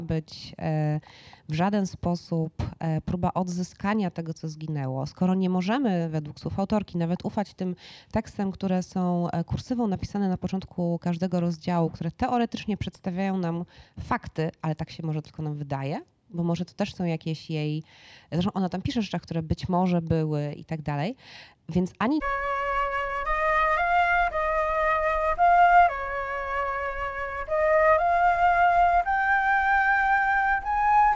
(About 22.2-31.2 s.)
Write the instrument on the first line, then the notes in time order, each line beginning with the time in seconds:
flute
22.20 C#5
23.25 D#5
23.77 F5
24.31 D#5
25.37 F5
25.88 C#5
27.47 D#5
27.98 F5
29.04 G5
30.62 G#5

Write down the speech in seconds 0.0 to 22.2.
być e, w żaden sposób e, próba odzyskania tego, co zginęło, skoro nie możemy według słów autorki nawet ufać tym tekstem, które są e, kursywą napisane na początku każdego rozdziału, które teoretycznie przedstawiają nam fakty, ale tak się może tylko nam wydaje, bo może to też są jakieś jej. Zresztą ona tam pisze rzeczy, które być może były i tak dalej. Więc ani